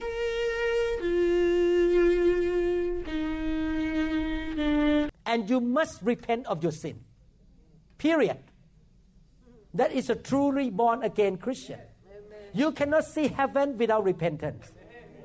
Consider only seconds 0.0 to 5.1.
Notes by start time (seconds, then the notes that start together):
0.00 A#4
1.00 F4
3.06 D#4
4.56 D4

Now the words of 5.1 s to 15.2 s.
and you must repent of your sin. Period. That is a truly born again Christian. You cannot see heaven without repentance.